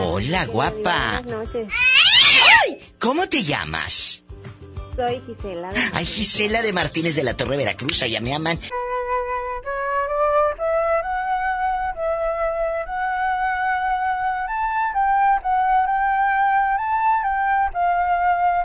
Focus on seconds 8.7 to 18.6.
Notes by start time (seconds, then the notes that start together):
8.70 B4
9.64 C#5
10.07 D5
10.58 E5
11.02 F#5
11.94 E5
12.85 F#5
14.47 A5
14.93 G5
15.42 F#5
15.86 G5
16.77 A5
17.23 G5
17.73 F5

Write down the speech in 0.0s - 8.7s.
Hola, guapa. Buenas noches. ¿cómo te llamas? Soy Gisela. de- Ay, Gisela de Martínez de la Torre Veracruz, allá me aman.